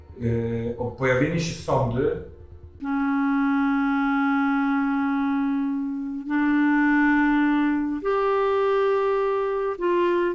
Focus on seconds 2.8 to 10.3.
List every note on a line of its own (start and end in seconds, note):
2.80 6.26 C#4
6.26 8.01 D4
8.02 9.76 G4
9.78 10.35 F4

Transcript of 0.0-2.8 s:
y, o pojawienie się sondy,